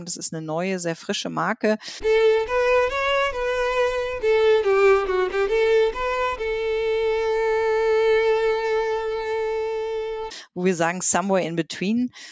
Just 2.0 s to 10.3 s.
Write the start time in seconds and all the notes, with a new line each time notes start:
2.02 A4
2.47 B4
2.89 C#5
3.32 B4
4.21 A4
4.63 G4
5.07 F#4
5.32 G4
5.48 A4
5.93 B4
6.38 A4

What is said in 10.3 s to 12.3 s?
wo wir sagen somewhere in between.